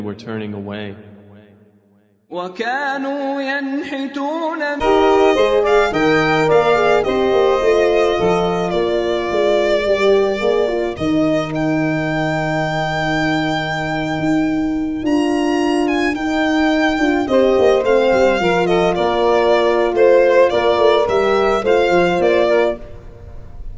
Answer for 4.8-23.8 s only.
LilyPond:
<<
  \new Staff \with { instrumentName = "violin" } { \time 4/4 \tempo 4 = 107 dis''4. f''8 g''4 f''4 | dis''2. d''4~ | d''2. dis''4 | g''1~ |
g''2~ g''16 ais''4. gis''16~ | gis''16 g''2 dis''4 f''8.~ | f''8. dis''8 d''4.~ d''16 c''4 | d''4 e''4 f''4 d''4 | }
  \new Staff \with { instrumentName = "saxophone" } { \time 4/4 ais'4 c''8 d''8 dis''4 d''4 | c''2 a'4 ais'4~ | ais'1~ | ais'1~ |
ais'1~ | ais'2~ ais'16 c''4.~ c''16~ | c''16 ais'8 a'8 ais'4.~ ais'16 c''4 | ais'2 c''4. ais'8 | }
  \new Staff \with { instrumentName = "horn" } { \time 4/4 g'4 gis'4 ais'4. gis'8 | g'4 f'2.~ | f'4 g'4 gis'8 f'8 dis'4~ | dis'1~ |
dis'2~ dis'16 f'4.~ f'16~ | f'16 dis'4. f'8 g'4 c'8.~ | c'16 f'2.~ f'8.~ | f'4 g'4 f'2 | }
  \new Staff \with { instrumentName = "tuba" } { \time 4/4 dis'4 gis4 dis4 ais4 | c'8 ais8 a4 f4 ais4 | gis4 g4 ais4 dis4~ | dis1~ |
dis8. dis'4. d'4.~ d'16~ | d'16 dis'4. d'8 c'8 ais8 a8 g16~ | g16 f4 ais4.~ ais16 a4 | ais8 a8 g4 a8 f8 ais4 | }
>>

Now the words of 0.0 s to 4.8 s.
were turning away. وكانوا ينحتون